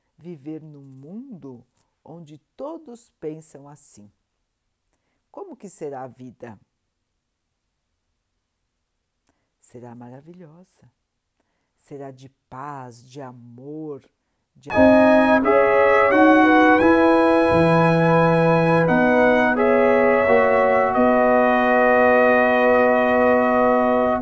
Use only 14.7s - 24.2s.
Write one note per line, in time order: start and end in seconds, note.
14.70 15.42 C4
14.70 15.42 D#4
14.70 15.40 D#5
14.70 15.39 G#5
15.42 16.11 C#4
15.42 16.11 G#4
15.42 16.44 C#5
15.42 16.11 E5
16.11 16.80 D#4
16.11 16.80 F#4
16.11 16.79 F#5
16.44 19.54 B4
16.79 17.49 E4
16.79 18.86 E4
16.79 18.86 G#5
17.51 18.88 E3
18.86 20.26 B3
18.86 19.55 D#4
18.86 19.56 F#5
19.54 20.24 G#4
19.54 20.92 C#5
19.54 20.93 E5
20.26 20.95 A#3
20.26 24.22 F#4
20.93 24.22 B3
20.93 24.22 B4
20.93 24.21 D#5